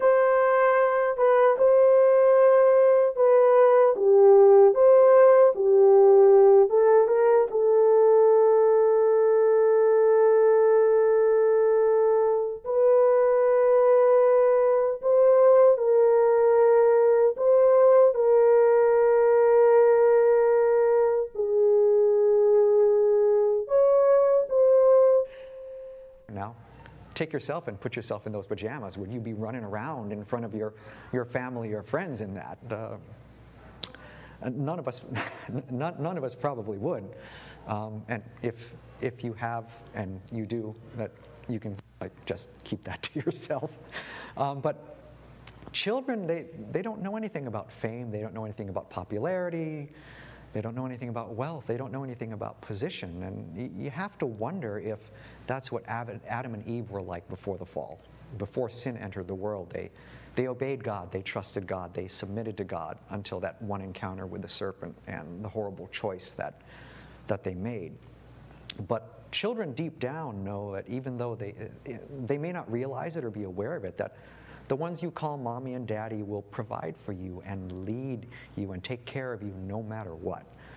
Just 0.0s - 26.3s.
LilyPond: \new Staff \with { instrumentName = "horn" } { \time 4/4 \tempo 4 = 76 c''4. b'8 c''2 | b'4 g'4 c''4 g'4~ | g'8 a'8 ais'8 a'2~ a'8~ | a'1 |
b'2. c''4 | ais'2 c''4 ais'4~ | ais'2. gis'4~ | gis'2 cis''4 c''4 | }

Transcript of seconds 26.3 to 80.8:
Now, take yourself and put yourself in those pajamas. Would you be running around in front of your, your family or friends in that? Uh, none of us, none, none of us probably would. Um, and if, if you have and you do, that you can like, just keep that to yourself. Um, but children, they, they don't know anything about fame, they don't know anything about popularity, they don't know anything about wealth, they don't know anything about position. And you have to wonder if that's what Adam and Eve were like before the fall. Before sin entered the world, they, they obeyed God, they trusted God, they submitted to God until that one encounter with the serpent and the horrible choice that, that they made. But children deep down know that even though they, they may not realize it or be aware of it, that the ones you call mommy and daddy will provide for you and lead you and take care of you no matter what.